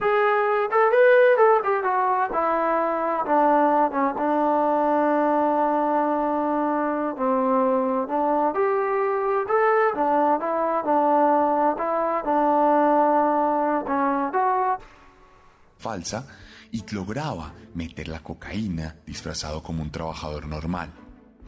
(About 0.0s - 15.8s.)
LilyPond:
\new Staff \with { instrumentName = "trombone" } { \time 4/4 \tempo 4 = 130 gis'4. a'8 b'4 a'8 g'8 | fis'4 e'2 d'4~ | d'8 cis'8 d'2.~ | d'2.~ d'8 c'8~ |
c'4. d'4 g'4.~ | g'8 a'4 d'4 e'4 d'8~ | d'4. e'4 d'4.~ | d'2 cis'4 fis'4 | }